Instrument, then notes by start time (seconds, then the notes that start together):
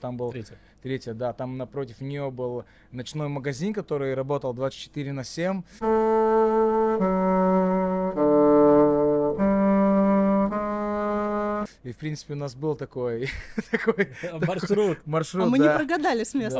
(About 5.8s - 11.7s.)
bassoon
5.81 A3
6.98 F#3
8.14 D3
9.37 G3
10.49 G#3